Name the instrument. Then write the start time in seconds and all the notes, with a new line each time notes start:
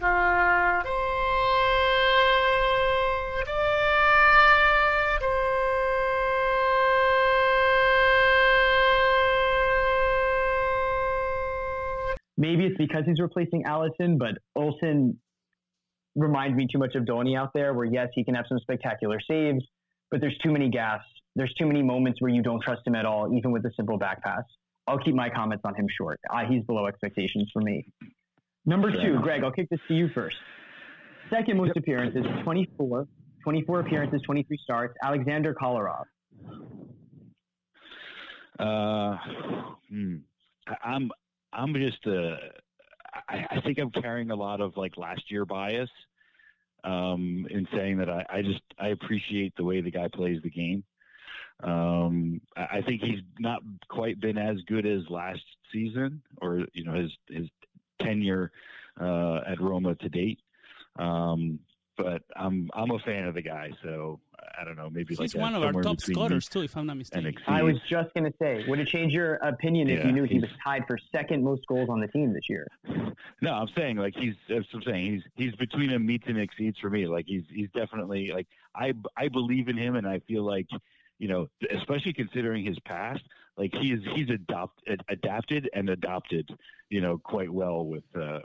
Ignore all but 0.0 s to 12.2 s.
oboe
0.00 F4
0.84 C5
3.46 D5
5.20 C5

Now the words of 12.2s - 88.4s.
Maybe it's because he's replacing Alisson, but Olsen reminds me too much of Doni out there. Where yes, he can have some spectacular saves, but there's too many gaffes. There's too many moments where you don't trust him at all, even with a simple back pass. I'll keep my comments on him short. Uh, he's below expectations for me. Number two. Greg, I'll kick this to you first. Second most appearances, 24. 24 appearances, 23 starts. Alexander Kolarov. Uh, hmm. I'm I'm just uh, I, I think I'm carrying a lot of like last year bias, um, in saying that I, I just I appreciate the way the guy plays the game. Um, I, I think he's not quite been as good as last season or you know his his tenure uh, at Roma to date. Um, but I'm I'm a fan of the guy, so I don't know. Maybe he's like one of our top scorers too, if I'm not mistaken. I was just going to say, would it change your opinion if Yeah, you knew he was tied for second most goals on the team this year? No, I'm saying like he's. That's I'm saying he's he's between him meets and exceeds for me. Like he's he's definitely like I I believe in him, and I feel like you know, especially considering his past, like he is he's adopt ad- adapted and adopted, you know, quite well with uh,